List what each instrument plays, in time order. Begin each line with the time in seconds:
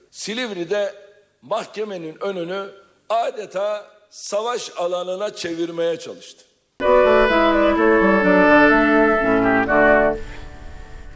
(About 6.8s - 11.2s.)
6.80 bassoon B3, clarinet F#4, oboe B4, flute D5
7.04 bassoon A3
7.28 bassoon G#3, clarinet E4, flute E5
7.52 flute D5
7.75 bassoon A3, oboe A4, flute C#5
8.00 bassoon G3
8.20 bassoon F#3, clarinet D4, flute D5
8.48 bassoon D3
8.69 bassoon A3, flute E5
9.20 bassoon A2, clarinet C#4
9.42 oboe G4
9.66 bassoon D3, clarinet A3, oboe F#4, flute D5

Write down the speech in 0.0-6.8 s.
Silivri'de mahkemenin önünü adeta savaş alanına çevirmeye çalıştı.